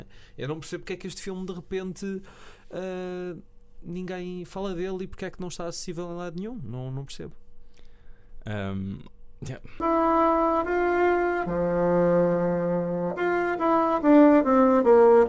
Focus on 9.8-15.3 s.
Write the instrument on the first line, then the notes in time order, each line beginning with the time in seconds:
bassoon
9.80 E4
10.65 F4
11.46 F3
13.15 F4
13.58 E4
14.02 D4
14.44 C4
14.83 A#3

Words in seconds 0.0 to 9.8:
é? Eu não percebo porque é que este filme de repente ah, ninguém fala dele e porque é que não está acessível em lado nenhum. Não, não percebo. Ahm, yeah,